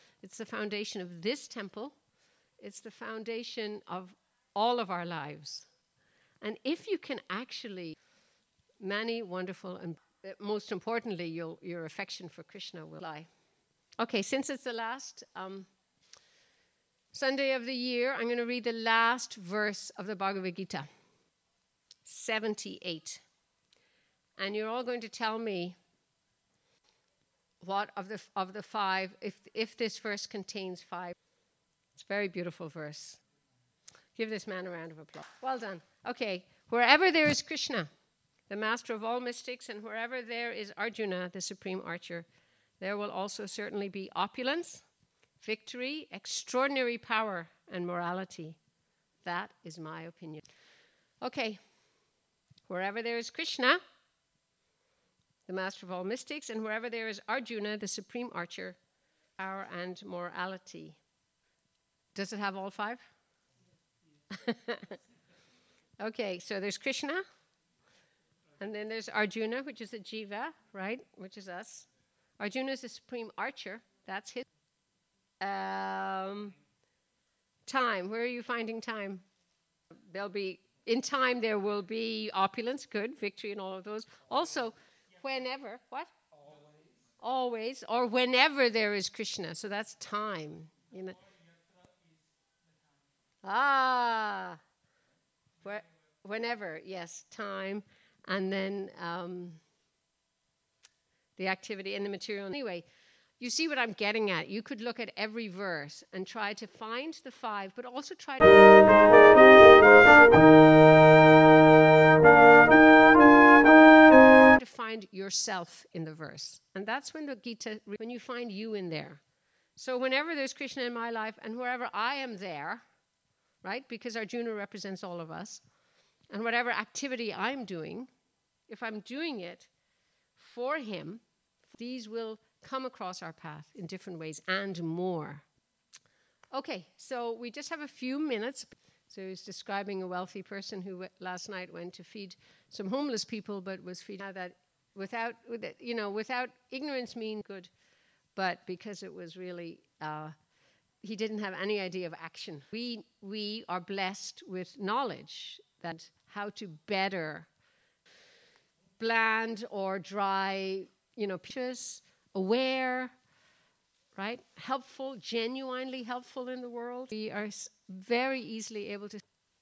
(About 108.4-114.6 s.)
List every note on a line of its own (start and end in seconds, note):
108.40 108.87 G3
108.40 110.04 D#4
108.40 108.86 A#4
108.40 108.86 D#5
108.87 109.10 G#3
108.87 109.37 G#4
108.87 109.11 C5
109.10 109.33 A#3
109.10 109.35 D5
109.35 109.58 C4
109.35 109.84 G4
109.35 109.82 D#5
109.60 109.79 A#3
109.79 110.02 G#3
109.79 110.05 C5
109.79 110.29 F5
110.04 110.30 A#3
110.04 110.28 D4
110.04 114.09 A#4
110.31 112.21 D#3
110.31 112.22 D#4
110.31 112.22 G5
112.21 112.69 A#3
112.21 112.66 D4
112.21 112.70 F5
112.66 113.14 D#4
112.66 113.17 D#4
112.66 113.17 G5
113.14 113.64 D4
113.14 113.61 F4
113.14 113.64 G#5
113.64 114.11 D#4
113.64 114.59 D#4
113.64 114.11 G5
114.09 114.58 C4
114.09 114.56 C5
114.09 114.59 G#5